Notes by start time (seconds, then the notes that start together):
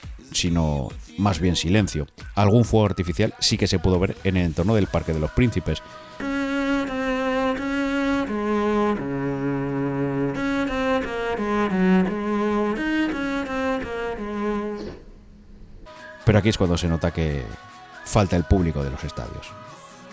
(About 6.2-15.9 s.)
6.20 C#4
6.87 C4
7.58 C#4
8.28 G#3
8.98 C#3
10.35 C#4
10.68 C4
11.04 A#3
11.38 G#3
11.70 F#3
12.08 G#3
12.76 D#4
13.12 C#4
13.46 C4
13.83 A#3
14.17 G#3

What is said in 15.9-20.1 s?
pero aquí es cuando se nota que falta el público de los estadios.